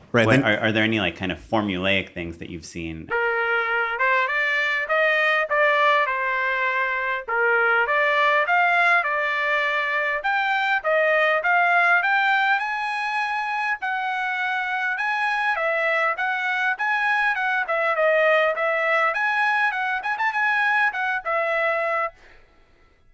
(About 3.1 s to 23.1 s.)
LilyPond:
\new Staff \with { instrumentName = "trumpet" } { \time 4/4 \tempo 4 = 101 ais'4. c''8 d''4 dis''4 | d''4 c''2 ais'4 | d''4 f''4 d''2 | g''4 dis''4 f''4 g''4 |
gis''2 fis''2 | gis''4 e''4 fis''4 gis''4 | fis''8 e''8 dis''4 e''4 gis''4 | fis''8 gis''16 a''16 gis''4 fis''8 e''4. | }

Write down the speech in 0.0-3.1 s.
Right, What- then- are, are there any like kind of formulaic things that you've seen?